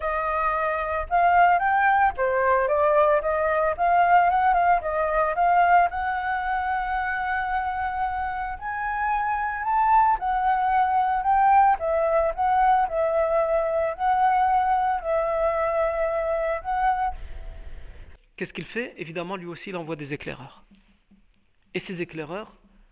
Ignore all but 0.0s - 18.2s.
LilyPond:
\new Staff \with { instrumentName = "flute" } { \time 4/4 \tempo 4 = 112 dis''2 f''4 g''4 | c''4 d''4 dis''4 f''4 | fis''8 f''8 dis''4 f''4 fis''4~ | fis''1 |
gis''2 a''4 fis''4~ | fis''4 g''4 e''4 fis''4 | e''2 fis''2 | e''2. fis''4 | }